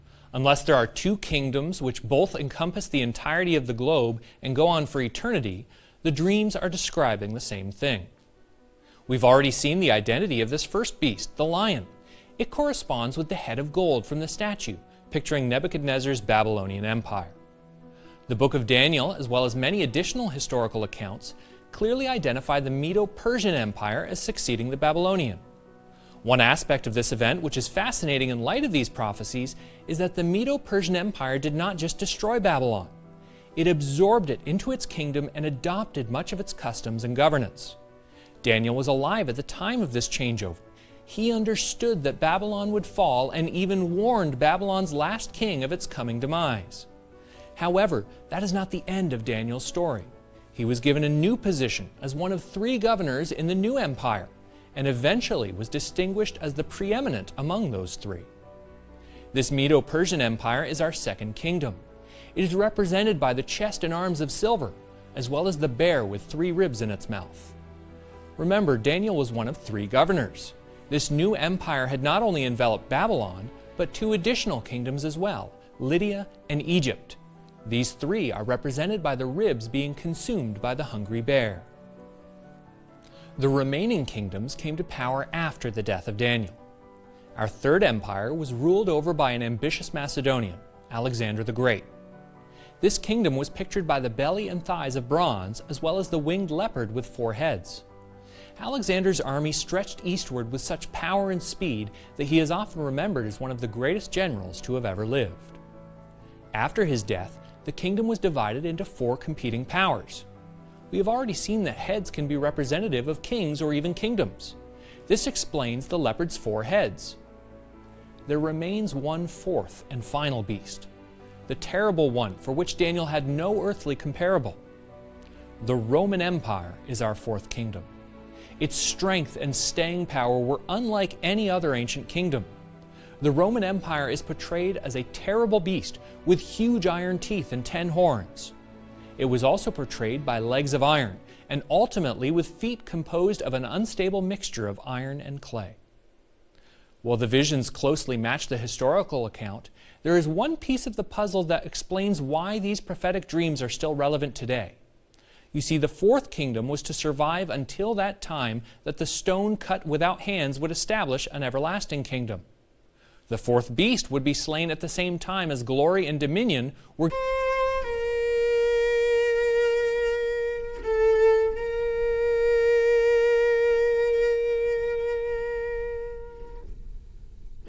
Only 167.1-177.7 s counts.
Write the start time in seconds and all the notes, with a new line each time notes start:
167.10 C5
167.83 A#4
170.83 A4
171.55 A#4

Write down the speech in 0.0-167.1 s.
Unless there are two kingdoms which both encompass the entirety of the globe and go on for eternity, the dreams are describing the same thing. We've already seen the identity of this first beast, the lion. It corresponds with the head of gold from the statue, picturing Nebuchadnezzar's Babylonian Empire. The book of Daniel, as well as many additional historical accounts, clearly identify the Medo Persian Empire as succeeding the Babylonian. One aspect of this event, which is fascinating in light of these prophecies, is that the Medo Persian Empire did not just destroy Babylon, it absorbed it into its kingdom and adopted much of its customs and governance. Daniel was alive at the time of this changeover. He understood that Babylon would fall and even warned Babylon's last king of its coming demise. However, that is not the end of Daniel's story. He was given a new position as one of three governors in the new empire, and eventually was distinguished as the preeminent among those three. This Medo Persian Empire is our second kingdom. It is represented by the chest and arms of silver, as well as the bear with three ribs in its mouth. Remember, Daniel was one of three governors. This new empire had not only enveloped Babylon, but two additional kingdoms as well Lydia and Egypt. These three are represented by the ribs being consumed by the hungry bear. The remaining kingdoms came to power after the death of Daniel. Our third empire was ruled over by an ambitious Macedonian, Alexander the Great. This kingdom was pictured by the belly and thighs of bronze, as well as the winged leopard with four heads. Alexander's army stretched eastward with such power and speed that he is often remembered as one of the greatest generals to have ever lived. After his death, the kingdom was divided into four competing powers. We have already seen that heads can be representative of kings or even kingdoms. This explains the leopard's four heads. There remains one fourth and final beast, the terrible one for which Daniel had no earthly comparable. The Roman Empire is our fourth kingdom. Its strength and staying power were unlike any other ancient kingdom. The Roman Empire is portrayed as a terrible beast with huge iron teeth and ten horns. It was also portrayed by legs of iron, and ultimately with feet composed of an unstable mixture of iron and clay. While the visions closely match the historical account, there is one piece of the puzzle that explains why these prophetic dreams are still relevant today. You see, the fourth kingdom was to survive until that time that the stone cut without hands would establish an everlasting kingdom. The fourth beast would be slain at the same time as glory and dominion were